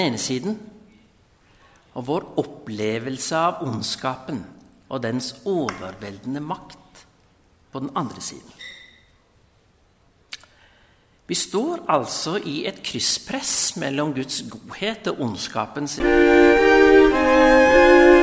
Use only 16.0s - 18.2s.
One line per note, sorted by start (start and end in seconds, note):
16.00 16.57 D4
16.00 16.56 F4
16.00 17.11 A#4
16.00 17.14 G5
16.57 17.10 D#4
16.57 17.13 G4
17.10 17.66 C4
17.10 17.69 D#4
17.10 18.22 C5
17.10 18.22 G#5
17.71 18.22 D4
17.71 18.22 F4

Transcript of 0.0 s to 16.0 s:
ene siden og vår opplevelse av ondskapen og dens overveldende makt på den andre siden. Vi står altså i et krysspress mellom Guds godhet og ondskapens